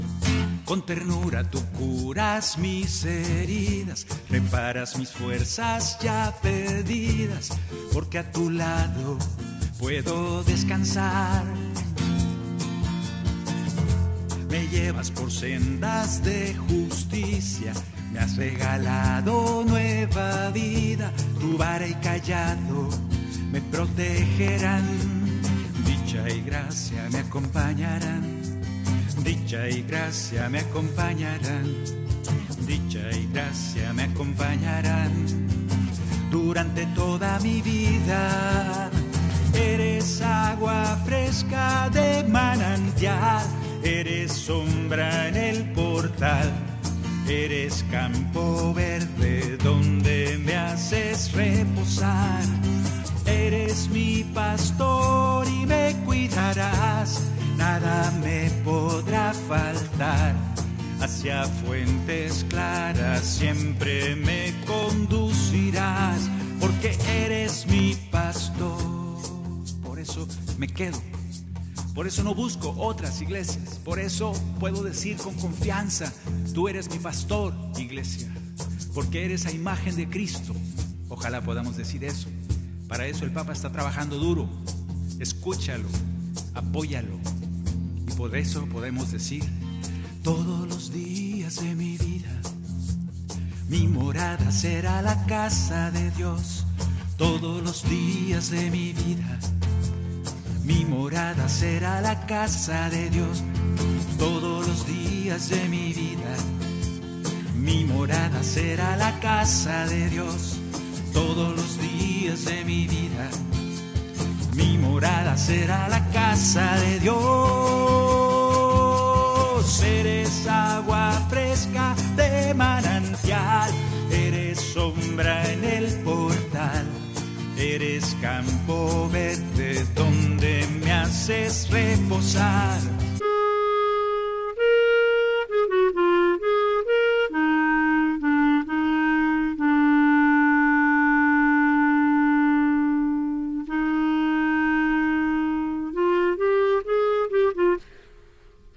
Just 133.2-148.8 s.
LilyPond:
\new Staff \with { instrumentName = "clarinet" } { \time 4/4 \tempo 4 = 132 gis'2. ais'4~ | ais'4 gis'8 fis'8 f'4 gis'4 | ais'4 dis'2 d'4 | dis'2 d'2~ |
d'1~ | d'2. dis'4~ | dis'1 | f'4 g'4 gis'4 g'8 f'8 | }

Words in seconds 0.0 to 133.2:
Con ternura tú curas mis heridas, reparas mis fuerzas ya perdidas, porque a tu lado puedo descansar. Me llevas por sendas de justicia, me has regalado nueva vida, tu vara y callado me protegerán, dicha y gracia me acompañarán, dicha y gracia me acompañarán, dicha y gracia me acompañarán durante toda mi vida. Eres agua fresca de manantial Eres sombra en el portal, eres campo verde donde me haces reposar. Eres mi pastor y me cuidarás, nada me podrá faltar. Hacia fuentes claras siempre me conducirás, porque eres mi pastor. Por eso me quedo por eso no busco otras iglesias. Por eso puedo decir con confianza, tú eres mi pastor, iglesia. Porque eres a imagen de Cristo. Ojalá podamos decir eso. Para eso el Papa está trabajando duro. Escúchalo, apóyalo. Por eso podemos decir, todos los días de mi vida, mi morada será la casa de Dios. Todos los días de mi vida mi morada será la casa de Dios todos los días de mi vida. Mi morada será la casa de Dios todos los días de mi vida. Mi morada será la casa de Dios. Eres agua fresca de manantial, eres sombra en el portal Eres campo verde donde me haces reposar.